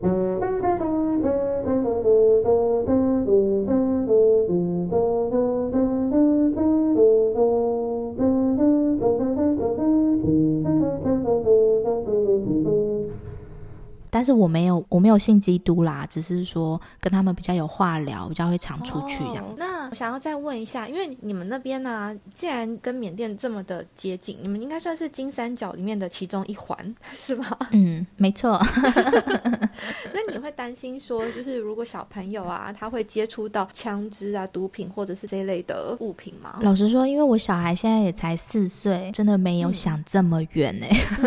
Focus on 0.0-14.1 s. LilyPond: \new Staff \with { instrumentName = "tuba" } { \time 4/4 \tempo 4 = 147 fis4 fis'8 f'8 dis'4 cis'4 | c'8 ais8 a4 ais4 c'4 | g4 c'4 a4 f4 | ais4 b4 c'4 d'4 |
dis'4 a4 ais2 | c'4 d'4 ais8 c'8 d'8 ais8 | dis'4 dis4 dis'8 cis'8 c'8 ais8 | a4 ais8 gis8 g8 dis8 gis4 | }